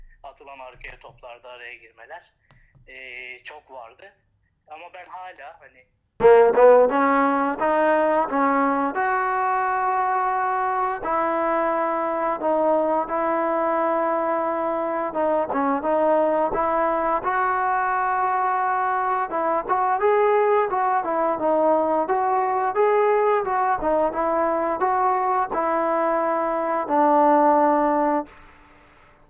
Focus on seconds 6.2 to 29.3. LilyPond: \new Staff \with { instrumentName = "trombone" } { \time 4/4 \tempo 4 = 87 ais8 b8 cis'4 dis'4 cis'4 | fis'2. e'4~ | e'4 dis'4 e'2~ | e'4 dis'8 cis'8 dis'4 e'4 |
fis'2. e'8 fis'8 | gis'4 fis'8 e'8 dis'4 fis'4 | gis'4 fis'8 dis'8 e'4 fis'4 | e'2 d'2 | }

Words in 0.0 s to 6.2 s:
atılan arkaya toplarda araya girmeler e, çok vardı. Ama ben hala hani